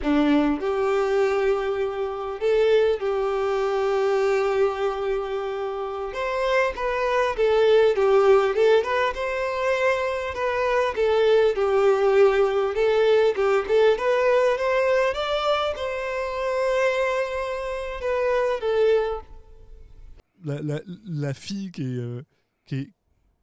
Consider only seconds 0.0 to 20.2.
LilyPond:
\new Staff \with { instrumentName = "violin" } { \time 4/4 \tempo 4 = 100 d'4 g'2. | a'4 g'2.~ | g'2~ g'16 c''4 b'8.~ | b'16 a'4 g'4 a'8 b'8 c''8.~ |
c''4~ c''16 b'4 a'4 g'8.~ | g'4~ g'16 a'4 g'8 a'8 b'8.~ | b'16 c''4 d''4 c''4.~ c''16~ | c''2 b'4 a'4 | }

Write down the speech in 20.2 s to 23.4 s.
La, la, la fille qui est, euh, qui est.